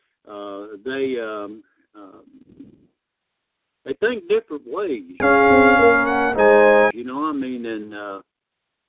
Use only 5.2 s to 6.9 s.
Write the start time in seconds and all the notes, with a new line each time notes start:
5.20 C#4 G#4 F5
5.50 C4
5.79 A#3 A#4
6.05 F#5
6.34 G#3 D#4 C5 G#5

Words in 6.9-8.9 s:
You know, I mean, and uh,